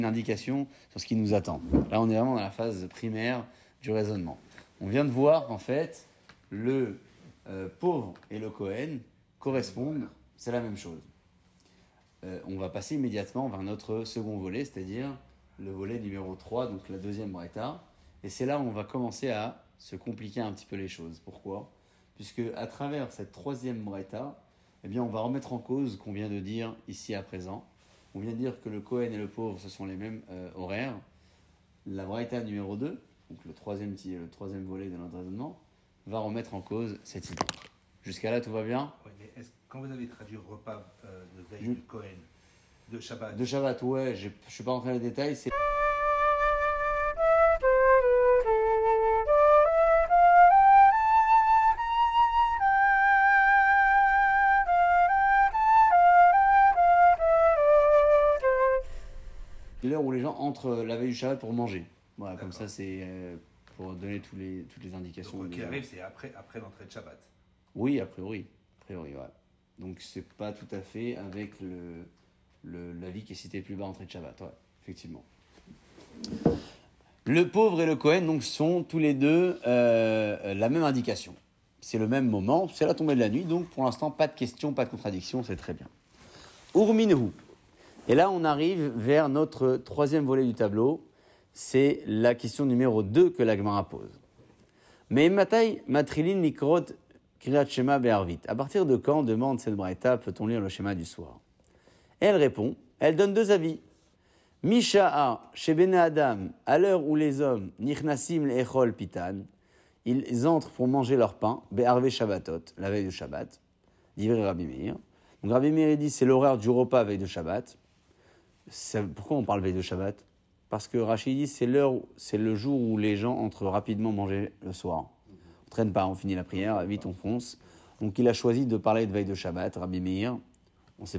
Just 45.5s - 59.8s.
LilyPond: \new Staff \with { instrumentName = "flute" } { \time 4/4 \tempo 4 = 144 d''1 | e''4 c''4 b'4 a'4~ | a'4 d''4 e''4 f''4 | g''4 a''2 ais''4~ |
ais''4 g''2.~ | g''2 f''4 g''4 | a''4 f''4 g''4 f''4 | e''4 d''2 c''4 | }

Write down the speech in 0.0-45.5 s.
indication sur ce qui nous attend. Là on est vraiment dans la phase primaire du raisonnement. On vient de voir qu'en fait le euh, pauvre et le Cohen correspondent, c'est la même chose. Euh, on va passer immédiatement vers notre second volet, c'est-à-dire le volet numéro 3, donc la deuxième braïta. Et c'est là où on va commencer à se compliquer un petit peu les choses. Pourquoi? Puisque à travers cette troisième braïta, eh bien, on va remettre en cause qu'on vient de dire ici à présent. on vient de dire que le Cohen et le pauvre, ce sont les mêmes euh, horaires. La Braïta numéro 2, donc le troisième, le troisième volet de notre raisonnement, va remettre en cause cette idée. Jusqu'à là, tout va bien? Ouais, mais est-ce- quand vous avez traduit repas euh, de veille du Cohen, de Shabbat, De Shabbat, ouais, je je suis pas rentré dans les détails, c'est